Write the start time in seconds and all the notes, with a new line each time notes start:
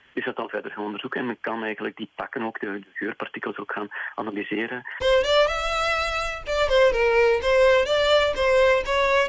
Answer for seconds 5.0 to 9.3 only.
5.00 C5
5.24 D5
5.47 E5
6.46 D5
6.68 C5
6.92 A#4
7.41 C5
7.85 D5
8.35 C5
8.85 C#5